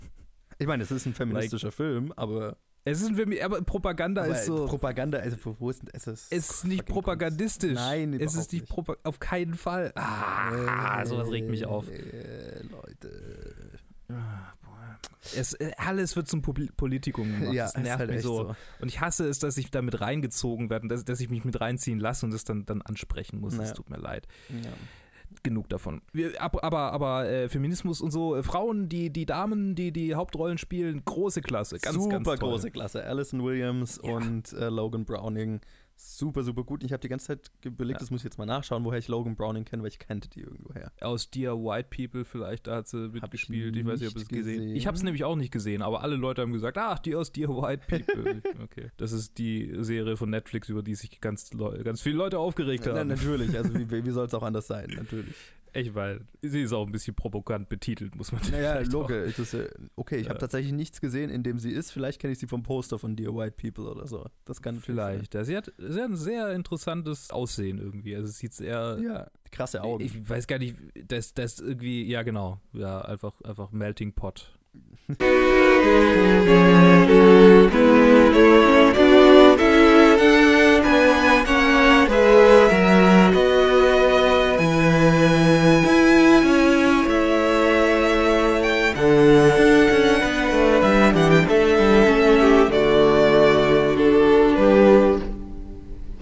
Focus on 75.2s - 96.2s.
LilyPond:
<<
  \new Staff \with { instrumentName = "violin" } { \time 4/4 \tempo 4 = 96 b'2 cis''4 a'4 | b'4 cis''4 d''4 e''4 | fis''4 gis''4 fis''4 e''4~ | e''4 dis''2 gis''4~ |
gis''2. e''4~ | e''4. g''8 fis''2~ | fis''4 e''8 fis''16 g''16 e''2 | d''2 a'4 b'4 | }
  \new Staff \with { instrumentName = "violin" } { \time 4/4 fis'4 gis'2 fis'4 | e'2 d'4 a'4~ | a'4 b'4 cis''4 b'4 | ais'4 b'2.~ |
b'2 cis''2~ | cis''2 a'2 | b'4. g'8 a'4. g'8 | fis'2. g'4 | }
  \new Staff \with { instrumentName = "viola" } { \time 4/4 dis'2 cis'2 | b4 a8 cis'8 fis'4 e'4 | d'2 cis'4 gis'4 | fis'2. e'4~ |
e'1~ | e'2 d'2~ | d'2. cis'4 | a2 d'2 | }
  \new Staff \with { instrumentName = "cello" } { \time 4/4 b8 ais8 gis8 fis8 f4 fis4 | gis4 a4 b4 cis'4 | d'4 b4 ais4 gis4 | fis4 b2 e4~ |
e4 e'4 cis'4 a4~ | a2 d4 d'8 cis'8 | b8 a8 g8 e8 a8 g8 a4 | d2. g4 | }
>>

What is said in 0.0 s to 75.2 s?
ich meine, es ist ein feministischer Film, aber, Es ist ein aber Propaganda aber ist so. Propaganda, also wo- ist denn es? Ist Es ist nicht propagandistisch. Nein, es ist nicht nicht. Propa auf keinen Fall. Ah, sowas regt mich auf. Äh, Leute. Es, äh, alles wird zum Politikum gemacht. Ja, das nervt halt mich so. so. Und ich hasse es, dass ich damit reingezogen werde, und dass, dass ich mich mit reinziehen lasse und es dann, dann ansprechen muss. Es Naja. tut mir leid. Ja. Genug davon. Wir, ab, aber aber äh, Feminismus und so, äh, Frauen, die, die Damen, die die Hauptrollen spielen, große Klasse. Ganz, super ganz große Klasse. Alison Williams Ja. und äh, Logan Browning. Super, super gut. Ich habe die ganze Zeit überlegt, Ja. das muss ich jetzt mal nachschauen, woher ich Logan Browning kenne, weil ich kannte die irgendwoher. Aus Dear White People vielleicht, da hat sie mitgespielt. Ich, weiß nicht, ob es gesehen gesehen. Ich habe es nämlich auch nicht gesehen, aber alle Leute haben gesagt, ach, die aus Dear White People. okay. Das ist die Serie von Netflix, über die sich ganz, ganz viele Leute aufgeregt Na, haben. natürlich, also wie, wie soll es auch anders sein? Natürlich. Ich meine, sie ist auch ein bisschen provokant betitelt, muss man Naja, vielleicht auch- Loge. Okay, ich habe Ja. tatsächlich nichts gesehen, in dem sie ist. Vielleicht kenne ich sie vom Poster von Dear White People oder so. Das kann Vielleicht. Ja, sie, hat, sie hat ein sehr interessantes Aussehen irgendwie. Also es sieht sehr. Ja, krasse Augen. Ich weiß gar nicht, das, das irgendwie, ja genau, ja, einfach, einfach Melting Pot.